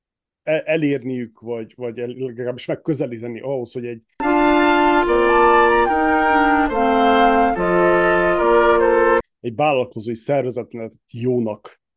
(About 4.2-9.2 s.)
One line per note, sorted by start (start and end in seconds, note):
4.20 5.05 D4
4.20 5.90 F4
4.20 5.05 F5
4.20 5.03 A5
5.06 5.88 A#3
5.06 5.27 C4
5.06 5.88 D5
5.27 5.69 A5
5.69 5.85 A#5
5.85 6.70 D#4
5.85 6.68 A#4
5.85 6.68 G5
5.94 6.30 D#4
6.30 6.71 D4
6.68 7.53 A3
6.68 7.52 C5
6.68 7.57 F5
6.75 7.55 C4
7.54 8.39 F3
7.54 9.21 F4
7.54 8.37 A4
7.54 8.40 D#5
8.37 9.21 A#3
8.37 8.78 A#4
8.37 8.79 D5
8.79 9.21 A4
8.79 9.21 C5